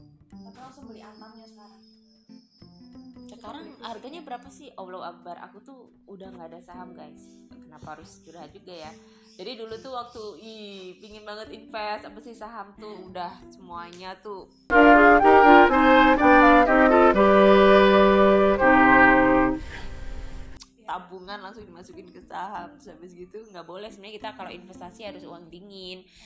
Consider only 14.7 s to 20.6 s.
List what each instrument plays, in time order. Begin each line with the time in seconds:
14.70 bassoon D4, oboe F4, clarinet A#4, flute F5
14.95 clarinet G#4
15.19 bassoon D#4, clarinet G4, oboe A#4, flute G5
15.43 bassoon D4, clarinet F4
15.67 bassoon C4, clarinet D#4, oboe C5, flute G#5
16.16 bassoon B3, clarinet D4, oboe D5, flute G5
16.41 flute F5
16.65 bassoon C4, clarinet D#4, oboe G4, flute D#5
16.89 clarinet F4, oboe A4
17.13 bassoon G3, clarinet G4, oboe B4, flute D5
18.56 bassoon C3, clarinet D#4, oboe G4, flute C5